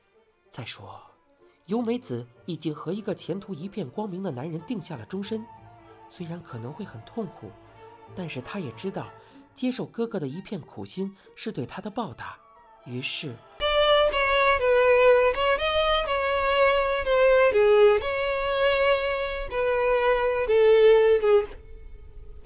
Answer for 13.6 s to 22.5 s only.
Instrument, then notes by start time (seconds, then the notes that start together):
violin
13.60 D5
14.12 C#5
14.59 B4
15.34 C#5
15.58 D#5
16.06 C#5
17.04 C5
17.52 G#4
18.01 C#5
19.50 B4
20.47 A4
21.20 G#4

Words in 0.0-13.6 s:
再说，由美子已经和一个前途一片光明的男人定下了终身，虽然可能会很痛苦，但是他也知道，接受哥哥的一片苦心是对他的报答，于是